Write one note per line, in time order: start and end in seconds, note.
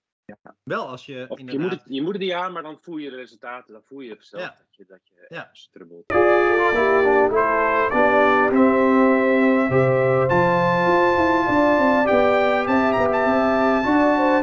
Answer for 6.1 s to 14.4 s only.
6.10 6.72 F4
6.10 6.57 G#4
6.10 7.29 D5
6.10 6.42 D5
6.47 6.77 A4
6.58 6.72 F4
6.72 7.29 A#3
6.72 7.04 E4
6.72 7.33 G4
7.04 7.30 D4
7.29 7.89 A3
7.29 7.90 E4
7.29 7.92 A4
7.29 7.90 C5
7.90 8.50 B3
7.90 8.52 D4
7.90 9.68 G4
7.90 8.49 D5
8.50 9.69 C4
8.50 9.70 C4
8.50 10.29 E5
9.68 10.29 C3
9.68 10.29 G4
9.68 11.46 C5
10.29 10.87 F3
10.29 12.04 F4
10.29 12.06 A5
10.87 11.16 F4
11.17 11.47 E4
11.46 11.78 D4
11.46 12.64 D5
11.78 12.08 C4
12.04 12.67 B3
12.04 13.83 G4
12.04 12.66 G5
12.67 12.96 C4
12.67 13.87 E5
12.67 12.92 A5
12.92 13.24 B3
12.92 13.07 A#5
13.12 14.42 A5
13.24 13.84 C4
13.83 14.42 D4
13.83 14.42 F#4
13.83 14.17 D5
14.17 14.42 C5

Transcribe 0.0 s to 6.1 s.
Ja. Wel als je. Of inderdaad... je, moet het, je moet het niet aan, maar dan voel je de resultaten, dan voel je zelf ja. dat je, dat je ja. strubbelt.